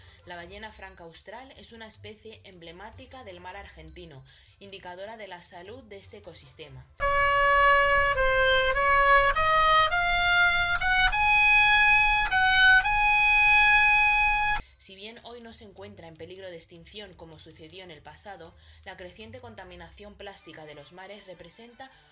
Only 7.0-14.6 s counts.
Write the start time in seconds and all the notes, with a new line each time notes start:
7.00 C#5
8.15 C5
8.74 C#5
9.35 D#5
9.90 F5
10.80 F#5
11.12 G#5
12.30 F#5
12.83 G#5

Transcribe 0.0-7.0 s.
La ballena franca austral es una especie emblemática del mar argentino, indicadora de la salud de este ecosistema.